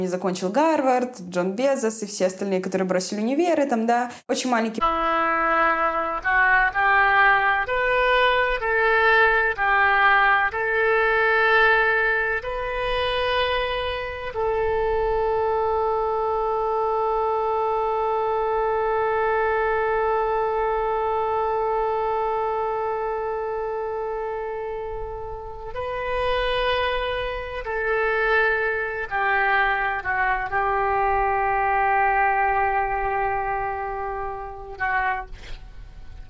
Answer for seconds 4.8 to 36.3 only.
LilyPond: \new Staff \with { instrumentName = "oboe" } { \time 4/4 \tempo 4 = 63 e'4. fis'8 g'4 b'4 | a'4 g'4 a'2 | b'2 a'2~ | a'1~ |
a'1~ | a'2 b'2 | a'4. g'4 fis'8 g'4~ | g'2.~ g'8 fis'8 | }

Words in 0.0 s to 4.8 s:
не закончил Гарвард, Джон Безос и все остальные, которые бросили универы, там, да, очень маленький